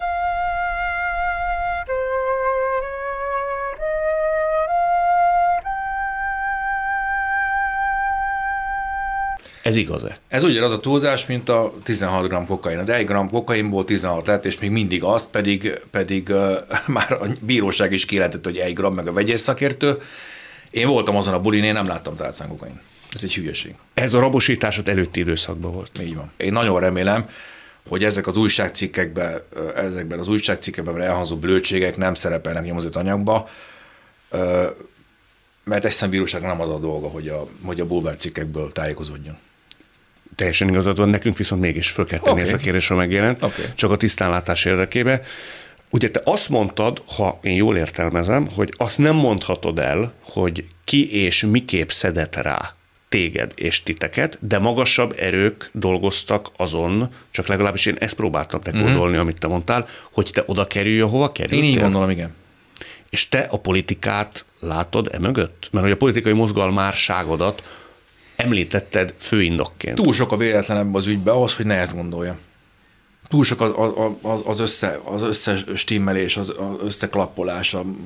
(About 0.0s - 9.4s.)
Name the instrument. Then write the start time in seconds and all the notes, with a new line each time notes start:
flute
0.00 F5
1.87 C5
2.81 C#5
3.78 D#5
4.67 F5
5.62 G5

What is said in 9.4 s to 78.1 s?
Ez igaz-e? Ez ugyanaz a túlzás, mint a 16 g kokain. Az 1 g kokainból 16 lett, és még mindig azt pedig, pedig uh, már a bíróság is kijelentett, hogy 1 g meg a vegyes szakértő. Én voltam azon a bulin, én nem láttam tálcán kokain. Ez egy hülyeség. Ez a rabosításod előtti időszakban volt. Így van. Én nagyon remélem, hogy ezek az újságcikkekben, ezekben az újságcikkekben elhangzó blödségek nem szerepelnek nyomozott anyagba, mert egyszerűen bíróságnak nem az a dolga, hogy a, hogy a bulvár cikkekből tájékozódjon. Teljesen igazad van, nekünk viszont mégis föl kell tenni okay. ezt a kérdést, ha megjelent, okay. csak a tisztánlátás érdekében. Ugye te azt mondtad, ha én jól értelmezem, hogy azt nem mondhatod el, hogy ki és miképp szedett rá téged és titeket, de magasabb erők dolgoztak azon, csak legalábbis én ezt próbáltam te kódolni, mm-hmm. amit te mondtál, hogy te oda kerülj, hova kerültél. Én így gondolom, igen. És te a politikát látod e mögött? Mert hogy a politikai mozgalmárságodat említetted főindokként. Túl sok a véletlen ebben az ügyben ahhoz, hogy ne ezt gondolja. Túl sok az, az, az, össze, az összestimmelés, az, az összeklappolás, a